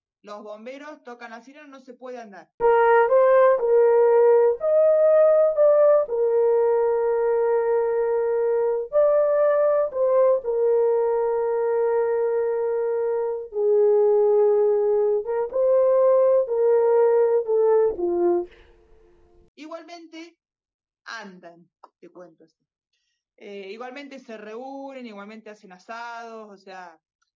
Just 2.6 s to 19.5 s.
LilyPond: \new Staff \with { instrumentName = "horn" } { \time 4/4 \tempo 4 = 121 ais'4 c''4 ais'2 | dis''2 d''4 ais'4~ | ais'1~ | ais'8. d''2 c''4 ais'16~ |
ais'1~ | ais'2 gis'2~ | gis'4. ais'8 c''2 | ais'2 a'4 f'4 | }